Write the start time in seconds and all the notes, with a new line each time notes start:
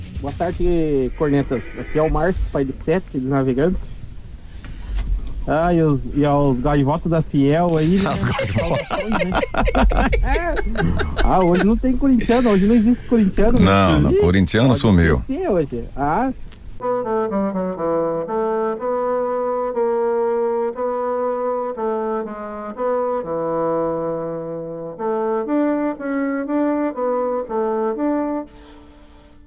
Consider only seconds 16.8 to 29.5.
16.80 B3
17.03 A3
17.30 G3
17.53 F#3
17.76 E3
18.27 A3
18.78 B3
19.73 A#3
20.74 B3
21.75 A3
22.24 G#3
22.75 B3
23.23 E3
24.97 A3
25.45 D4
25.98 C#4
26.46 D4
26.94 B3
27.48 A3
27.95 D4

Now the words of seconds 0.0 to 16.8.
Boa tarde, cornetas. Aqui é o Márcio, pai de sete, dos navegantes. Ah, e, os, e aos gaivotas da Fiel aí. né? ah, hoje não tem corintiano, hoje não existe corintiano. Não, não, Ih, corintiano sumiu. Hoje. Ah,